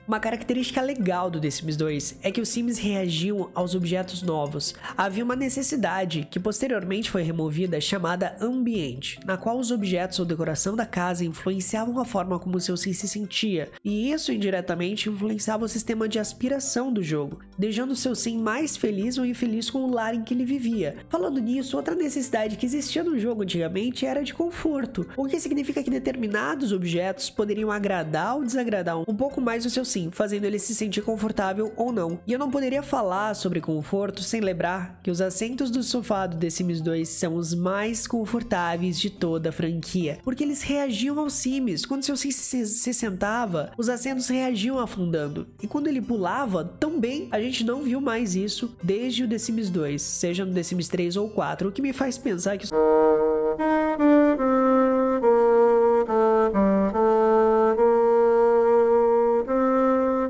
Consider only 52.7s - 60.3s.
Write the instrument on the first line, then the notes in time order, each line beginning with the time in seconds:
bassoon
52.70 D#3
53.58 D#4
53.98 D4
54.37 C4
55.21 A#3
56.07 A3
56.53 G3
56.92 A3
57.76 A#3
59.46 C4